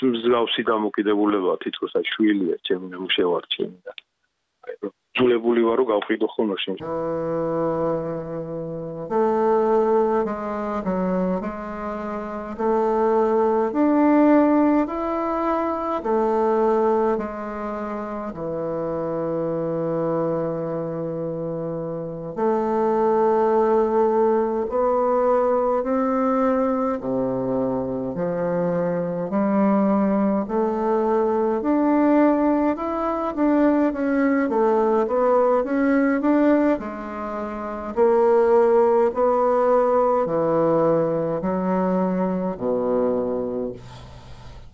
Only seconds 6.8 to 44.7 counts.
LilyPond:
\new Staff \with { instrumentName = "bassoon" } { \time 4/4 \tempo 4 = 52 e2 a4 gis8 fis8 | gis4 a4 d'4 e'4 | a4 gis4 e2~ | e4. a2 b8~ |
b8 c'4 c4 f4 g8~ | g8 a4 d'4 e'8 d'8 cis'8 | a8 b8 cis'8 d'8 gis4 ais4 | b4 e4 fis4 b,4 | }